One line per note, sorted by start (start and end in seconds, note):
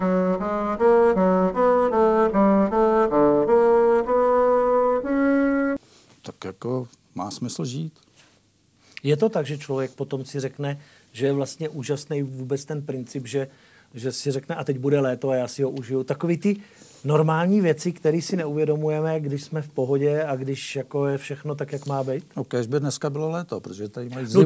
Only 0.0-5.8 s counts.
0.00 0.38 F#3
0.39 0.77 G#3
0.78 1.14 A#3
1.14 1.53 F#3
1.53 1.90 B3
1.90 2.29 A3
2.33 2.70 G3
2.70 3.08 A3
3.09 3.46 D3
3.46 4.04 A#3
4.05 5.01 B3
5.02 5.77 C#4